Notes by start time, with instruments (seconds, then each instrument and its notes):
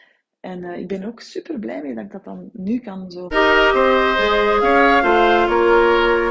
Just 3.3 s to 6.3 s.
3.30 bassoon D#4, clarinet G4, oboe A#4, flute D#5
3.73 bassoon C4, oboe C5
4.17 bassoon G#3, clarinet G#4
4.60 bassoon C#4, oboe C#5, flute F5
5.02 bassoon A3, clarinet F4, oboe C5
5.47 bassoon A#3, oboe A#4, flute C#5